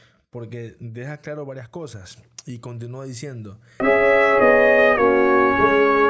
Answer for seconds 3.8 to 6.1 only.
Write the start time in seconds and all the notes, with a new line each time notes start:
3.80 C#4 G#4 C#5 E5
4.40 B3 D#5
4.96 A#3 C#4 F#4 C#5
5.54 G#3 G#4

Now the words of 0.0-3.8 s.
porque deja claro varias cosas, y continúa diciendo,